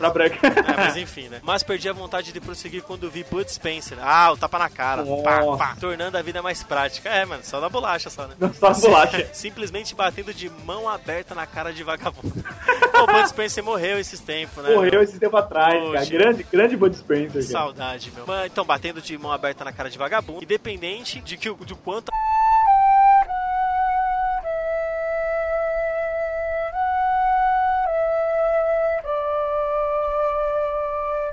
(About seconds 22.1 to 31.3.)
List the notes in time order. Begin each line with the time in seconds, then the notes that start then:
22.10 A5
22.66 G5
23.26 F#5
24.42 E5
26.72 F#5
27.86 E5
29.02 D5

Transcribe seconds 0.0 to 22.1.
Pra branca. É, mas enfim, né? Mas perdi a vontade de prosseguir quando vi Bud Spencer. Ah, o tapa na cara. Pá, Nossa. pá, tornando a vida mais prática. É, mano, só na bolacha, só, né? Só na bolacha. Simplesmente batendo de mão aberta na cara de vagabundo. o Bud Spencer morreu esses tempos, né? Morreu esse tempo atrás, cara. Poxa. Grande, grande Bud Spencer, cara. Saudade, meu. Mas, então, batendo de mão aberta na cara de vagabundo, independente de que, do quanto